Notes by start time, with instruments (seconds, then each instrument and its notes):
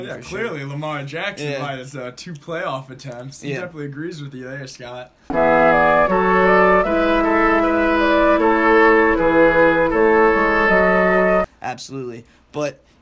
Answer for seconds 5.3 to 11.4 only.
5.30 bassoon E3, clarinet B3, oboe G#4, flute E5
5.72 flute D5
6.06 bassoon F#3, clarinet F#4, oboe A4, flute C#5
6.46 flute D5
6.83 bassoon G#3, clarinet E4, oboe B4, flute E5
7.23 oboe A4
7.62 oboe B4
7.99 flute D5
8.37 bassoon A3, oboe A4, flute C#5
9.15 bassoon E3, oboe G#4, flute B4
9.89 bassoon A3, oboe A4, flute C#5
10.35 bassoon G#3
10.67 bassoon F#3, clarinet F#4, flute D#5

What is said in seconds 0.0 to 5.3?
Oh yeah, for sure. clearly Lamar Jackson Yeah. minus uh, two playoff attempts. He Yeah. definitely agrees with you there, Scott.